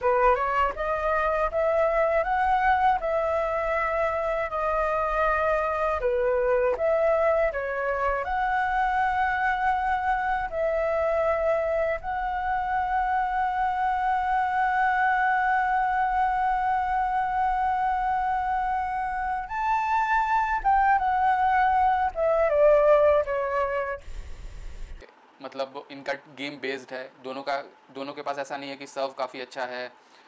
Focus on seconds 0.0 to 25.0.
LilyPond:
\new Staff \with { instrumentName = "flute" } { \time 4/4 \tempo 4 = 80 b'8 cis''8 dis''4 e''4 fis''4 | e''2 dis''2 | b'4 e''4 cis''4 fis''4~ | fis''2 e''2 |
fis''1~ | fis''1~ | fis''2 a''4. g''8 | fis''4. e''8 d''4 cis''4 | }